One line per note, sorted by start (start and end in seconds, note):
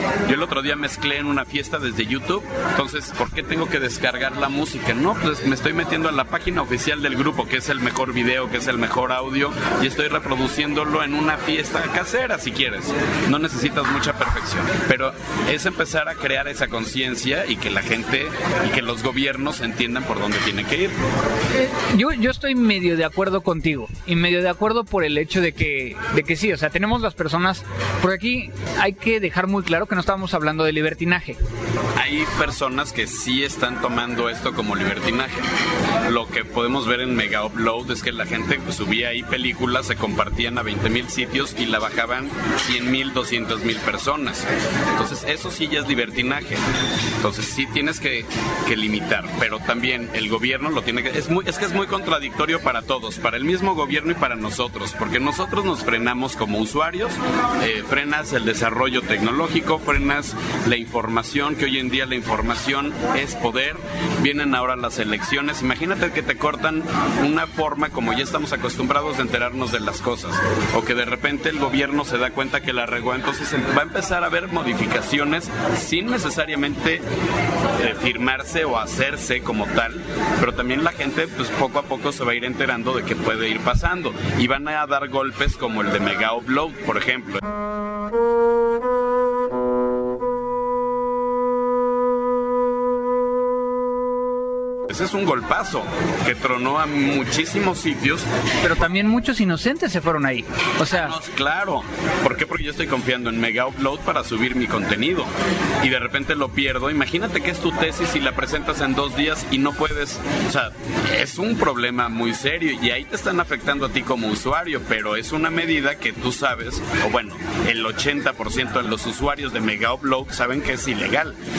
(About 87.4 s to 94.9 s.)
87.42 88.11 G#3
88.11 88.80 A#3
88.80 89.49 B3
89.49 90.18 B2
90.18 94.89 B3